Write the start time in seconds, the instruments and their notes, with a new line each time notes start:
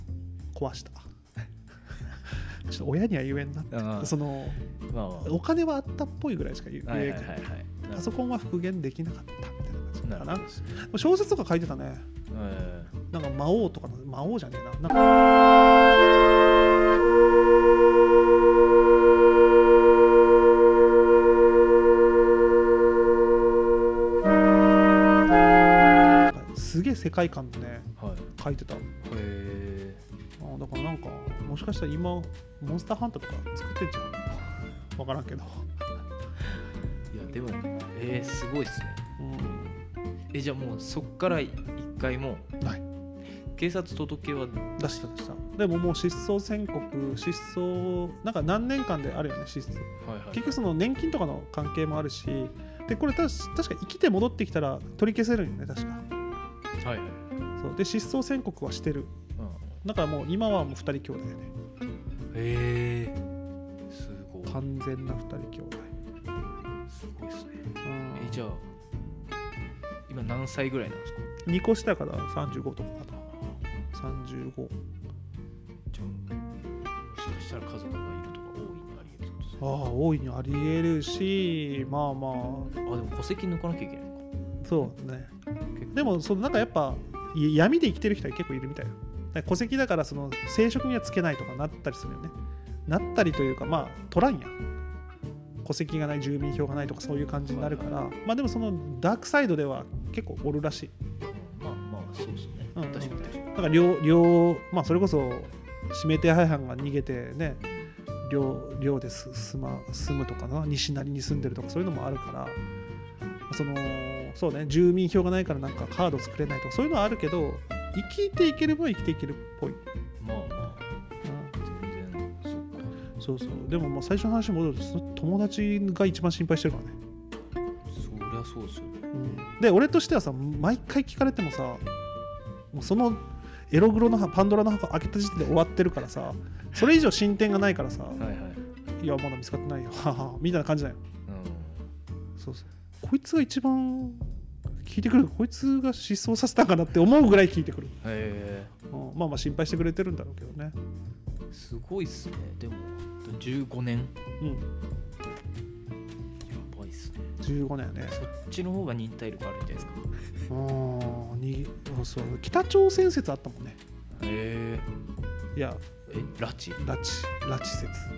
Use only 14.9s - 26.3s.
14.90 bassoon A3, clarinet C4, oboe C5, flute F5
15.96 clarinet F4, flute D#5
16.98 bassoon A#3, oboe A#4, flute D5
24.21 bassoon G3, clarinet D#4, flute D#5
25.27 bassoon F3, oboe G#4, flute F5
25.77 clarinet D4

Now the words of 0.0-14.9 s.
壊した。ちょっと親には言えんなって。そのまあまお金はあったっぽいぐらいしか言えあはいはいはいはい。パソコンは復元できなかったみたいな感じかな。な小説とか書いてたね。えなんか魔王とかの魔王じゃねえな。